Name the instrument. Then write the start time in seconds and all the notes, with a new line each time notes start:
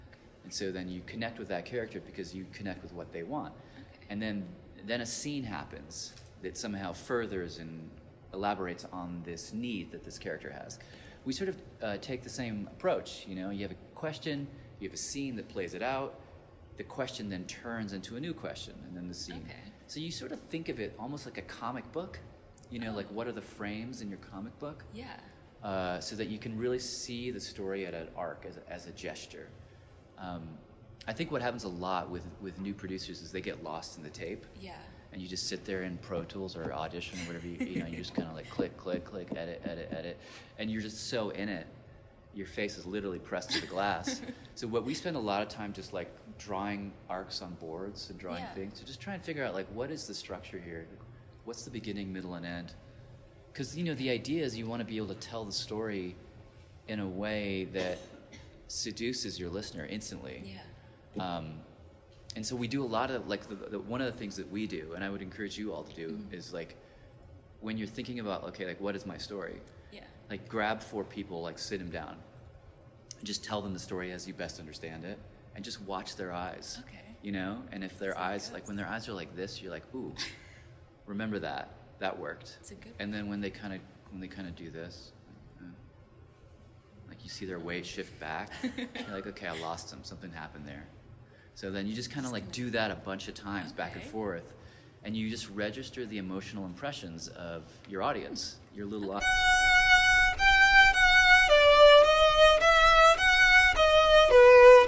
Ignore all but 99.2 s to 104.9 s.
violin
99.20 F#5
100.38 G5
100.93 F#5
101.48 D5
102.03 D#5
102.60 E5
103.18 F#5
103.76 D#5
104.30 B4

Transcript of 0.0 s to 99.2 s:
And so then you connect with that character because you connect with what they want. Okay. And then then a scene happens that somehow furthers and elaborates on this need that this character has. We sort of uh, take the same approach. You know, you have a question, you have a scene that plays it out. The question then turns into a new question, and then the scene. Okay. So you sort of think of it almost like a comic book. You know, like what are the frames in your comic book? Yeah. uh, so that you can really see the story at an arc as a, as a gesture. Um, I think what happens a lot with, with new producers is they get lost in the tape, Yeah. And you just sit there in Pro Tools or Audition or whatever you, you know. You just kind of like click, click, click, edit, edit, edit, and you're just so in it. Your face is literally pressed to the glass. so what we spend a lot of time just like drawing arcs on boards and drawing Yeah. things to just try and figure out like what is the structure here, what's the beginning, middle, and end because you know the idea is you want to be able to tell the story in a way that seduces your listener instantly Yeah. um, and so we do a lot of like the, the, one of the things that we do and i would encourage you all to do is like when you're thinking about okay like what is my story? Yeah. like grab four people like sit them down. And just tell them the story as you best understand it and just watch their eyes Okay. you know? And if their See how it eyes like when their eyes are like this you're like ooh remember that. That worked. It's a good and then when they kind of when they kind of do this like, uh, like you see their weight shift back you're like okay i lost them something happened there so then you just kind of like do that a bunch of times back and forth and you just register the emotional impressions of your audience your little Okay.